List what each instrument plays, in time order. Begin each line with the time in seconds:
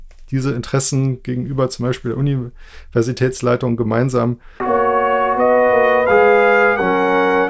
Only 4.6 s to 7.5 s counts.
4.60 tuba A#3, trombone F#4, trumpet C#5, horn C#5
5.35 tuba B3, horn B4, trumpet D#5
5.70 tuba A#3
6.06 tuba G#3, trombone G#4, trumpet F5
6.76 tuba F#3, trombone C#4, horn A#4, trumpet F#5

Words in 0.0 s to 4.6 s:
diese Interessen gegenüber zum Beispiel der Universitätsleitung gemeinsam